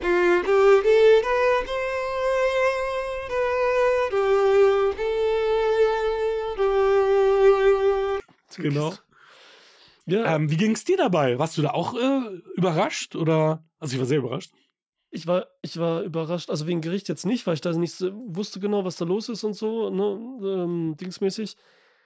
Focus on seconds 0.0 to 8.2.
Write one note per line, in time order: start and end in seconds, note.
0.02 0.43 F4
0.45 0.84 G4
0.84 1.23 A4
1.23 1.64 B4
1.66 3.29 C5
3.29 4.10 B4
4.10 4.92 G4
4.97 6.56 A4
6.56 8.20 G4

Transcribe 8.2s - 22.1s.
genau. Ja. Ähm, wie ging es dir dabei? Warst du da auch äh, überrascht oder? Also ich war sehr überrascht. Ich war, ich war überrascht, also wegen Gericht jetzt nicht, weil ich da nicht wusste genau, was da los ist und so, ne, ähm, dingsmäßig.